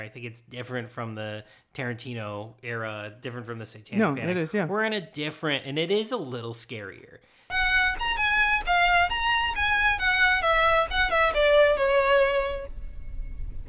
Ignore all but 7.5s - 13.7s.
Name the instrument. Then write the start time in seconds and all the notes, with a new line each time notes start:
violin
7.50 F#5
7.99 A#5
8.17 G#5
8.66 F5
9.09 A#5
9.55 G#5
9.99 F#5
10.42 E5
10.90 F#5
11.10 E5
11.34 D5
11.76 C#5